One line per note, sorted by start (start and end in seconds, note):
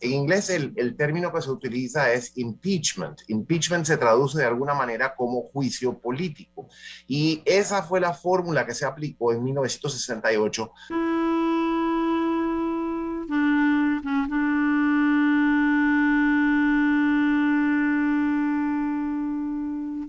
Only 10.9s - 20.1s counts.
10.90 13.28 E4
13.28 14.01 D4
14.03 14.27 C#4
14.28 20.08 D4